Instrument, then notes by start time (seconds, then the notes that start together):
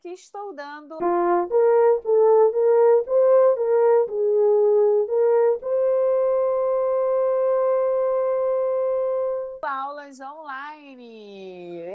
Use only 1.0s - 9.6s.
horn
1.00 F4
1.50 A#4
2.04 A4
2.52 A#4
3.07 C5
3.57 A#4
4.07 G#4
5.08 A#4
5.61 C5